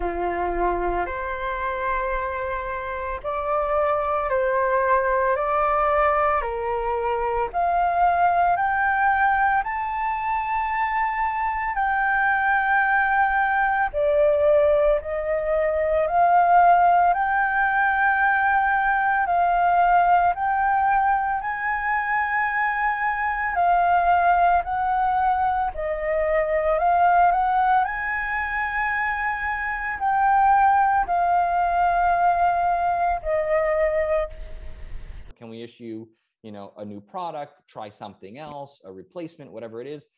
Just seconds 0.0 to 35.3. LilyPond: \new Staff \with { instrumentName = "flute" } { \time 4/4 \tempo 4 = 56 f'4 c''2 d''4 | c''4 d''4 ais'4 f''4 | g''4 a''2 g''4~ | g''4 d''4 dis''4 f''4 |
g''2 f''4 g''4 | gis''2 f''4 fis''4 | dis''4 f''8 fis''8 gis''2 | g''4 f''2 dis''4 | }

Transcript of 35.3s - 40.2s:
Can we issue you know a new product, try something else, a replacement, whatever it is?